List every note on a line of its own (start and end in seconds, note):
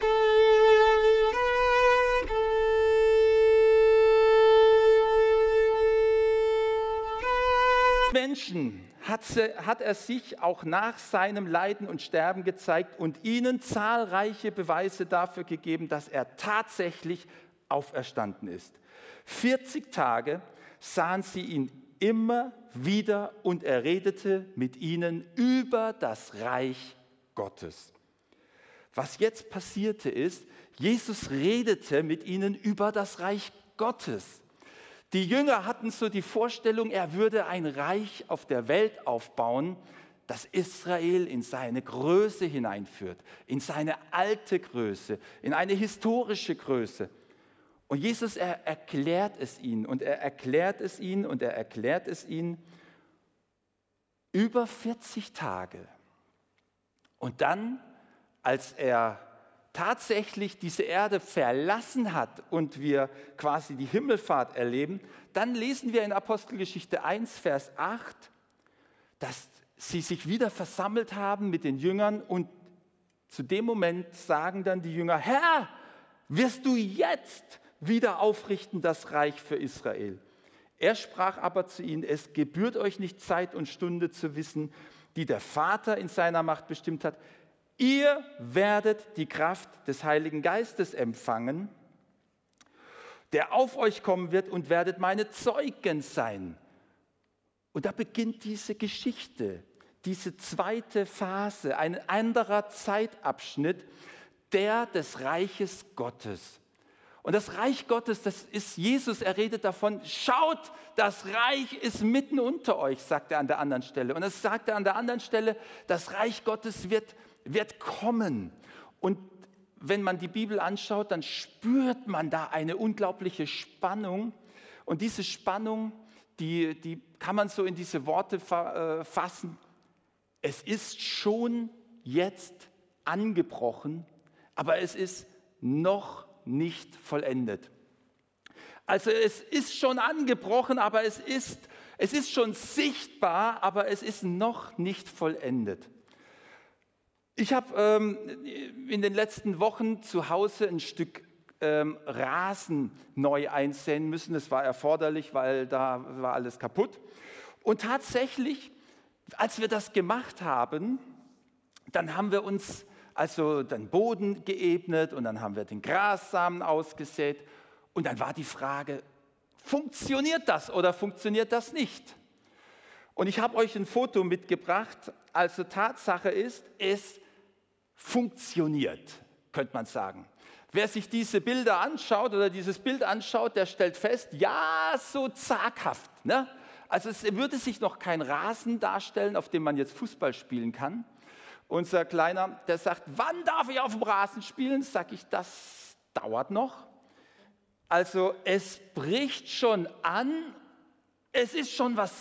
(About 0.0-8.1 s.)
0.01 1.32 A4
1.32 2.23 B4
2.28 7.22 A4
7.22 8.12 B4